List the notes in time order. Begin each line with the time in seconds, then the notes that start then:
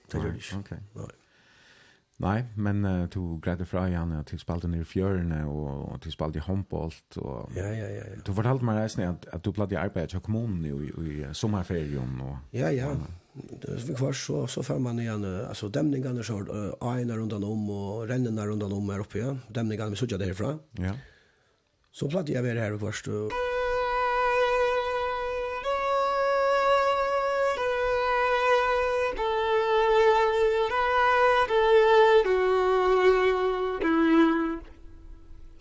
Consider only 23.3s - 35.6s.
23.30 B4
25.63 C#5
27.56 B4
29.16 A4
30.70 B4
31.48 A4
32.25 F#4
33.82 E4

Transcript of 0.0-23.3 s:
Det gjorde ju. Okej. Nej. Nei, men uh, du greide fra igjen, og du spalte ned i fjørene, og, og spalte i håndbolt, og... Ja, ja, ja, ja. Du fortalte meg reisende at, at du platt i arbeid til kommunen i, i, i sommerferien, og... Ja, ja. Og, vi kvar så så får man igen alltså dämningarna så ena runt om och rännorna runt om är uppe ja. Dämningarna vi såg där ja. Så platt jag var här och först